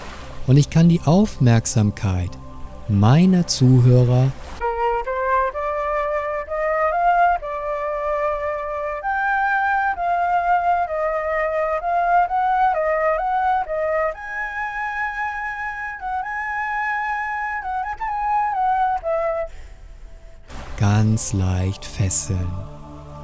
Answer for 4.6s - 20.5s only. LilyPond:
\new Staff \with { instrumentName = "flute" } { \time 4/4 \tempo 4 = 129 ais'4 c''4 d''2 | dis''4 f''4 d''2~ | d''4. g''2 f''8~ | f''4. dis''2 f''8~ |
f''8 fis''4 dis''4 fis''4 dis''8~ | dis''8 gis''2.~ gis''8~ | gis''8 fis''8 gis''2. | fis''8 gis''16 a''16 gis''4 fis''4 e''4 | }